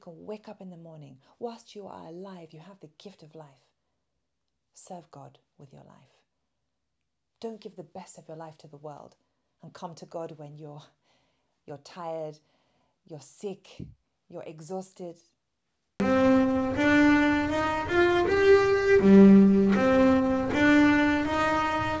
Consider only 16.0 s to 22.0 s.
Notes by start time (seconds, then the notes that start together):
16.00 C4
16.75 D4
17.50 D#4
17.88 F4
18.27 G4
18.99 G3
19.75 C4
20.53 D4
21.25 D#4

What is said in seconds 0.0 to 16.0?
can wake up in the morning, whilst you are alive, you have the gift of life. Serve God with your life. Don't give the best of your life to the world and come to God when you're you're tired, you're sick, you're exhausted,